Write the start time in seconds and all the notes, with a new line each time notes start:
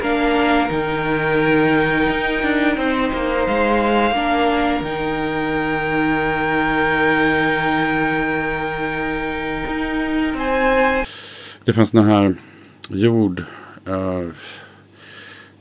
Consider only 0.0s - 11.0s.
0.00 A#3 D4 A#4 F5
0.68 D#3 D#4 G5
2.09 D#4
2.42 D4
2.77 C4 C5
3.12 A#3
3.46 G#3 F5
4.11 A#3 D4 A#4
4.81 D#3 D#4 G5
9.67 D#4
10.33 C4 C5 G#5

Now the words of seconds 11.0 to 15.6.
det fanns den här jord... Eh,